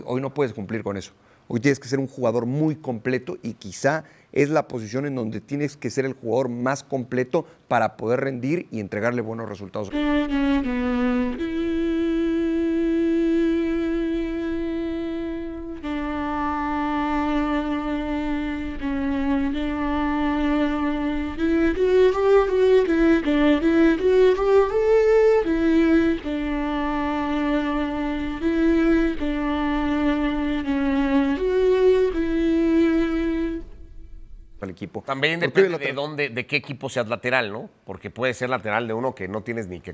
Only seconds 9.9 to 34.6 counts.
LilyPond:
\new Staff \with { instrumentName = "viola" } { \time 4/4 \tempo 4 = 81 d'8 cis'8 b4 e'2~ | e'1 | d'1 | cis'4 d'2~ d'8 e'8 |
fis'8 g'8 fis'8 e'8 d'8 e'8 fis'8 g'8 | a'4 e'4 d'2~ | d'4 e'4 d'2 | cis'4 fis'4 e'2 | }